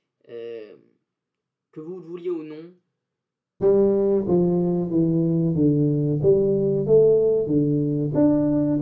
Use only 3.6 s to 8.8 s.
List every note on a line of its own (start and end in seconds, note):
3.60 4.26 G3
4.27 4.90 F3
4.90 5.55 E3
5.55 6.20 D3
6.22 6.86 G3
6.86 7.47 A3
7.47 8.12 D3
8.14 8.79 D4